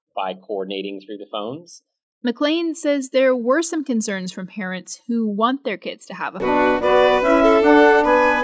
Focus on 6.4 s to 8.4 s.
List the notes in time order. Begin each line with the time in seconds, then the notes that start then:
6.40 B2 D4 F#4 B4
6.80 B3 F#4 B4 D5
7.21 C#4 E4 E5
7.42 A4
7.60 D4 F#5
8.04 B3 B4 G#5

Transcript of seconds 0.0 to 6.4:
by coordinating through the phones. McLean says there were some concerns from parents who want their kids to have a